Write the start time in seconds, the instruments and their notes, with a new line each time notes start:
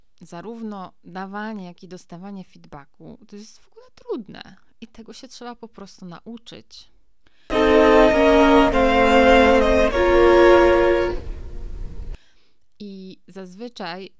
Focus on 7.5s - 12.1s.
7.50 cello C4, viola D#4, violin A4 D#5
8.11 cello A#3, viola C#4, violin A#4
8.70 cello A3, viola C4, violin C5 F5
9.60 violin D#5
9.89 cello A#3, viola F4, violin A#4 C#5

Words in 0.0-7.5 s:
zarówno dawanie, jak i dostawanie feedbacku to jest w ogóle trudne i tego się trzeba po prostu nauczyć.